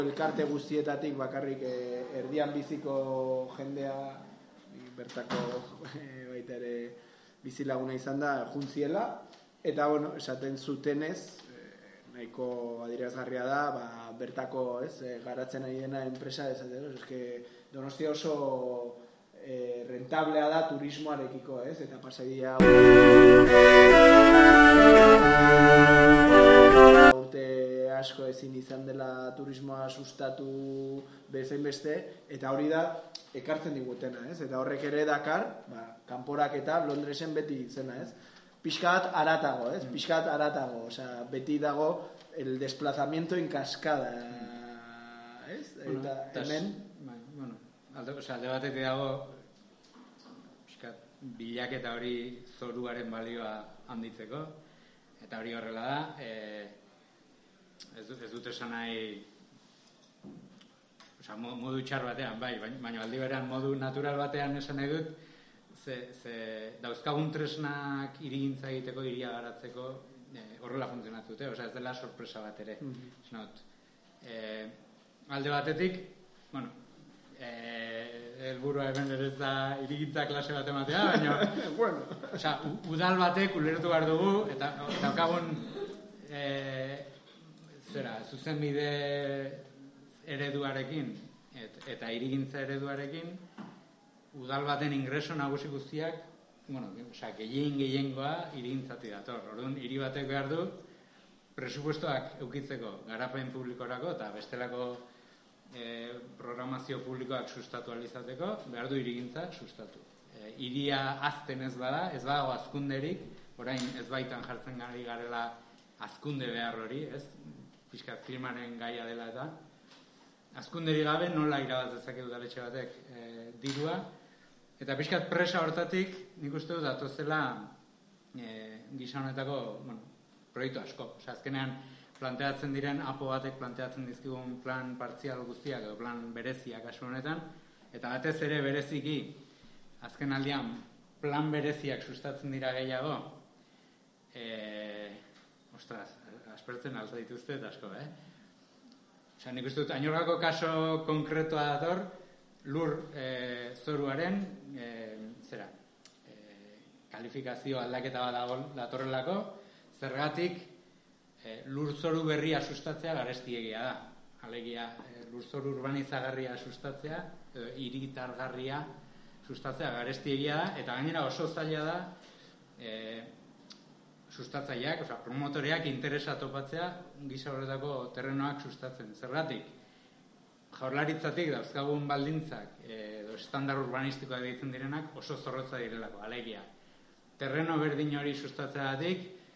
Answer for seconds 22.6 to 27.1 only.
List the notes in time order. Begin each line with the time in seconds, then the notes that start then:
22.60 B2 D4 F#4 B4
23.46 B3 F#4 B4 D5
23.90 C#4 E4 E5
24.13 A4
24.31 D4 F#5
24.54 D4
24.76 A3 E5
24.98 C#4
25.19 D3 D4 F#5
26.26 B3 G4 D5
26.72 C4 E5
26.93 D4 F5